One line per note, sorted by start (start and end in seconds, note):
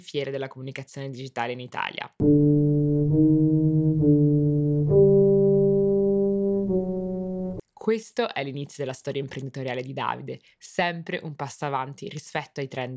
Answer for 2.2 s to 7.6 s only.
2.20 3.09 D3
3.09 3.99 D#3
3.99 4.89 D3
4.89 6.67 G3
6.67 7.57 F#3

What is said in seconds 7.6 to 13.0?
Questo è l'inizio della storia imprenditoriale di Davide, sempre un passo avanti rispetto ai trend